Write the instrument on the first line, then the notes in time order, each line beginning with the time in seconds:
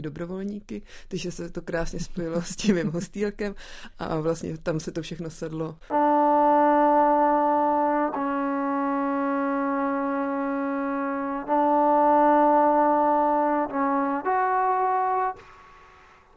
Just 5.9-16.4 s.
trombone
5.90 D4
8.14 C#4
11.46 D4
13.69 C#4
14.24 F#4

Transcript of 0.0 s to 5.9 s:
dobrovolníky, takže se to krásně spojilo s tím mým hostýlkem a vlastně tam se to všechno sedlo.